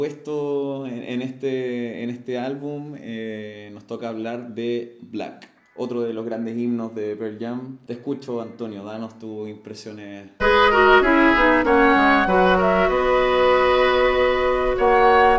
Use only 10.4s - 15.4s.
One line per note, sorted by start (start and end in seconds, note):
10.40 11.00 G#3
10.40 10.72 G#4
10.40 10.71 B4
10.40 11.02 D#5
10.71 11.04 F#4
10.71 11.02 A#4
11.00 11.32 C#4
11.00 11.35 E4
11.00 11.64 G#4
11.00 11.64 E5
11.35 11.63 B3
11.35 11.63 D#4
11.63 11.95 A#3
11.63 12.26 C#4
11.63 12.27 C#5
11.63 12.58 F#5
11.95 12.26 G#3
12.26 12.88 F#3
12.26 15.39 F#4
12.26 12.57 B4
12.57 12.88 A#4
12.57 12.89 E5
12.88 14.76 B3
12.88 14.76 B4
12.88 14.76 D#5
14.77 15.39 A#3
14.77 15.39 C#5
14.77 15.39 F#5